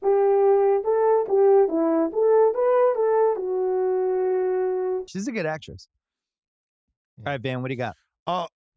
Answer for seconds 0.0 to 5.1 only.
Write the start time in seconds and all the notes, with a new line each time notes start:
0.02 G4
0.83 A4
1.28 G4
1.68 E4
2.12 A4
2.54 B4
2.95 A4
3.36 F#4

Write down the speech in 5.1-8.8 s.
She's a good actress. All right, Van, what do you got? Oh,